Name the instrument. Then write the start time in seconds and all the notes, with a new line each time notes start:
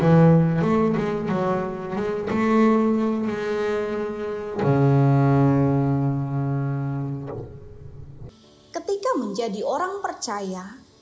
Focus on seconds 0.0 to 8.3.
double bass
0.00 E3
0.61 A3
0.97 G#3
1.28 F#3
1.95 G#3
2.30 A3
3.27 G#3
4.62 C#3